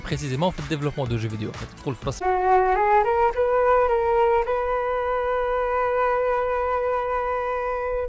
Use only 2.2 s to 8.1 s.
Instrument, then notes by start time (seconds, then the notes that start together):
flute
2.21 F#4
2.75 G#4
3.04 A#4
3.34 B4
3.88 A#4
4.45 B4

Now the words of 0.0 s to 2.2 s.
précisément في ال développement de jeux vidéo خاطر تدخل فرص